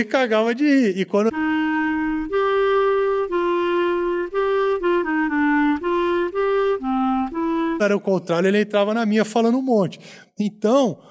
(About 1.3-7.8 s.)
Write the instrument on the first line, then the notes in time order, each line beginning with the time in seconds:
clarinet
1.31 D#4
2.29 G4
3.28 F4
4.31 G4
4.80 F4
5.04 D#4
5.28 D4
5.80 F4
6.32 G4
6.79 C4
7.31 E4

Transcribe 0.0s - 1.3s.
cagava de rir. E quando